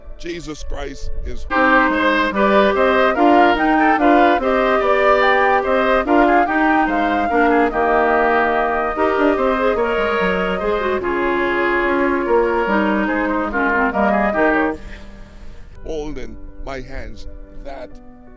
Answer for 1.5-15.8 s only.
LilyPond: <<
  \new Staff \with { instrumentName = "flute" } { \time 4/4 \tempo 4 = 145 c''2 d''4 dis''4 | f''4 g''4 f''4 dis''4 | d''4 g''4 dis''4 f''4 | g''4 f''2 dis''4~ |
dis''1~ | dis''2. cis''4~ | cis''1 | c''4 ais'4 dis''4. cis''8 | }
  \new Staff \with { instrumentName = "oboe" } { \time 4/4 g'4 c''4 b'4 c''4 | ais'4. a'8 b'4 c''4 | d''2 c''4 ais'8 gis'8 | g'4 c''4 ais'8 gis'8 g'4~ |
g'2 ais'4 c''4 | cis''2 c''4 gis'4~ | gis'2 ais'2 | gis'8 dis'8 f'4 ais'8 gis'8 g'4 | }
  \new Staff \with { instrumentName = "clarinet" } { \time 4/4 dis'2 g'2 | f'4 dis'4 f'4 g'4~ | g'2. f'4 | dis'2 d'4 ais4~ |
ais2 g'4. gis'8 | ais'2 gis'8 fis'8 f'4~ | f'2. dis'4~ | dis'4 cis'8 c'8 ais4 dis'4 | }
  \new Staff \with { instrumentName = "bassoon" } { \time 4/4 c'4 gis4 g4 c'4 | d'4 dis'4 d'4 c'4 | b2 c'4 d'4 | dis'4 gis4 ais4 dis4~ |
dis2 dis'8 d'8 c'4 | ais8 gis8 fis4 gis4 cis4~ | cis4 cis'4 ais4 g4 | gis2 g4 dis4 | }
>>